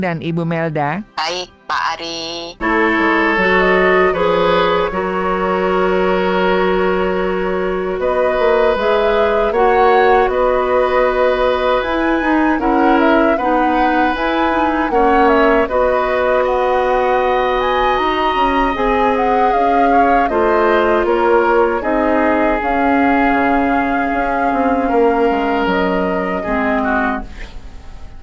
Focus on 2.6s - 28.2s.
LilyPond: <<
  \new Staff \with { instrumentName = "flute" } { \time 4/4 \tempo 4 = 78 cis''4~ cis''16 dis''8. cis''2~ | cis''2. dis''4 | e''4 fis''4 dis''2 | gis''4 fis''8 e''8 fis''4 gis''4 |
fis''8 e''8 dis''4 fis''4. gis''8 | ais''4 gis''8 fis''8 f''4 dis''4 | cis''4 dis''4 f''2~ | f''2 dis''2 | }
  \new Staff \with { instrumentName = "oboe" } { \time 4/4 a'2 b'4 ais'4~ | ais'2. b'4~ | b'4 cis''4 b'2~ | b'4 ais'4 b'2 |
cis''4 b'4 dis''2~ | dis''2~ dis''8 cis''8 c''4 | ais'4 gis'2.~ | gis'4 ais'2 gis'8 fis'8 | }
  \new Staff \with { instrumentName = "clarinet" } { \time 4/4 e'4 fis'4 gis'4 fis'4~ | fis'1 | gis'4 fis'2. | e'8 dis'8 e'4 dis'4 e'8 dis'8 |
cis'4 fis'2.~ | fis'4 gis'2 f'4~ | f'4 dis'4 cis'2~ | cis'2. c'4 | }
  \new Staff \with { instrumentName = "bassoon" } { \time 4/4 a8 gis8 fis4 f4 fis4~ | fis2. b8 ais8 | gis4 ais4 b2 | e'8 dis'8 cis'4 b4 e'4 |
ais4 b2. | dis'8 cis'8 c'4 cis'4 a4 | ais4 c'4 cis'4 cis4 | cis'8 c'8 ais8 gis8 fis4 gis4 | }
>>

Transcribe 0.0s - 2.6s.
dan Ibu Melda? Baik Pak Ari,